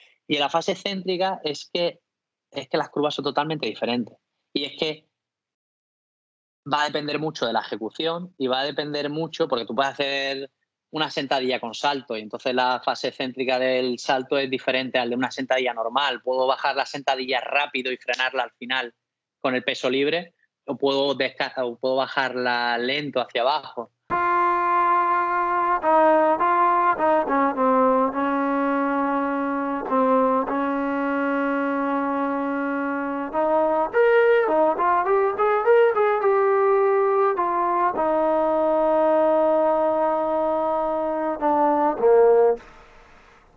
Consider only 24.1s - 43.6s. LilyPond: \new Staff \with { instrumentName = "trombone" } { \time 4/4 \tempo 4 = 104 f'2. dis'4 | f'4 dis'8 cis'8 c'4 cis'4~ | cis'2 c'4 cis'4~ | cis'1 |
dis'4 ais'4 dis'8 f'8 g'8 gis'8 | ais'8 gis'8 g'2 f'4 | dis'1~ | dis'2 d'4 ais4 | }